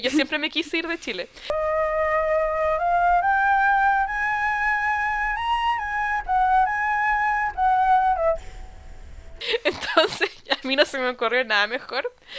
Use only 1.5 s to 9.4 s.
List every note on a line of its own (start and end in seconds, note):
1.50 2.78 D#5
2.78 3.21 F5
3.21 4.06 G5
4.06 5.35 G#5
5.35 5.78 A#5
5.78 6.21 G#5
6.26 6.65 F#5
6.65 7.52 G#5
7.55 8.16 F#5
8.16 8.37 E5